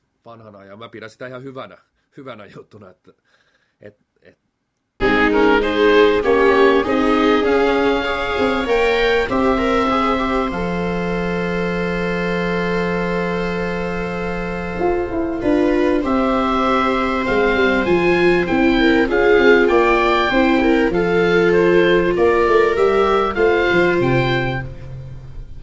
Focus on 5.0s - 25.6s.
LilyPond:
<<
  \new Staff \with { instrumentName = "oboe" } { \time 4/4 \tempo 4 = 98 gis'8 ais'8 c''4 cis''4 dis''4 | f''2 g''4 e''4~ | e''4 f''2.~ | f''1~ |
f''2 e''2 | f''4 gis''4 g''4 f''4 | g''2 f''4 c''4 | d''4 e''4 f''4 g''4 | }
  \new Staff \with { instrumentName = "viola" } { \time 4/4 dis'4 gis'4 g'4 gis'4~ | gis'4 cis''2 c''4~ | c''1~ | c''1~ |
c''4 b'4 c''2~ | c''2~ c''8 ais'8 gis'4 | d''4 c''8 ais'8 a'2 | ais'2 c''2 | }
  \new Staff \with { instrumentName = "viola" } { \time 4/4 c'8 cis'8 dis'4 cis'4 dis'4 | cis'4 gis'4 ais'4 g'8 ais'8 | gis'8 g'8 a'2.~ | a'1~ |
a'4 f'4 g'2 | c'4 f'4 e'4 f'4~ | f'4 e'4 f'2~ | f'4 g'4 f'2 | }
  \new Staff \with { instrumentName = "tuba" } { \time 4/4 gis2 ais4 c'4 | cis'4. c'8 ais4 c'4~ | c'4 f2.~ | f1 |
f'8 e'8 d'4 c'2 | gis8 g8 f4 c'4 cis'8 c'8 | ais4 c'4 f2 | ais8 a8 g4 a8 f8 c4 | }
>>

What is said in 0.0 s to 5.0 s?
vanhana, ja mä pidän sitä ihan hyvänä, hyvänä juttuna, että, että, että